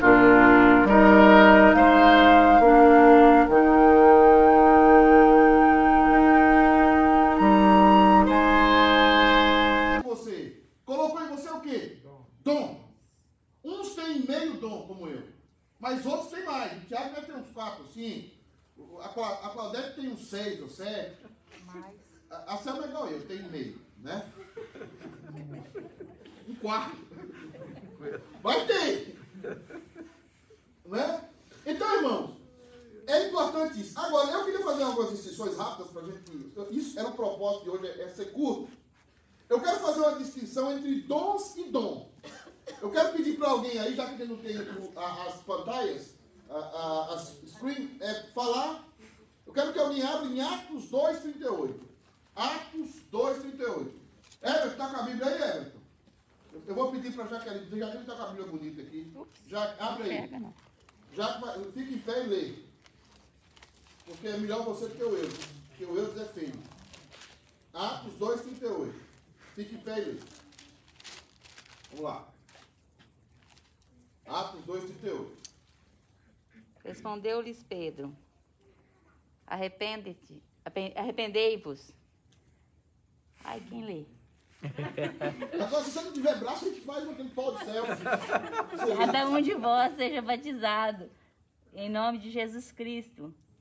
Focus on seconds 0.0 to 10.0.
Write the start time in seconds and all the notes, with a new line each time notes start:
0.00 A#2 D4 F4 A#4
0.84 G3 D#4 A#4 D#5
1.72 G#3 C5 F5
2.59 A#3 D4 A#4
3.46 D#3 D#4 G5
6.10 D#4
7.36 G3 A#5
8.25 G#3 C5 G#5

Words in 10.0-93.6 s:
você? Colocou em você o quê? Dom. dom. Uns têm meio dom, como eu. Mas outros têm mais. O Tiago deve ter uns quatro, cinco. A, a Claudete tem uns seis ou sete. Mais. A, a Selma é igual eu, tem meio, né? Um quarto. Vai ter. Né? Então, irmãos, é importante isso. Agora, eu queria fazer algumas instruções rápidas para a gente. Isso era o propósito de hoje, é ser curto. Eu quero fazer uma distinção entre dons e dom. Eu quero pedir para alguém aí, já que não tem as pantalhas, as screen, é, falar. Eu quero que alguém abra em Atos 2,38. Atos 2,38. Everton, está com a Bíblia aí, Everton? Eu vou pedir para a Jaqueline. Jaqueline está com a Bíblia bonita aqui. Já, abre aí. Já, fica em pé e lê. Porque é melhor você do que o eu. Porque o eu é feio. Atos 2,38. Fique em pé lê. Vamos lá. Atos 2,38. Respondeu-lhes Pedro: Arrepende-te, arrependei-vos. Ai, quem lê? Agora, se você não tiver braço, a gente faz aquele pau do céu. Cada um de vós seja batizado em nome de Jesus Cristo,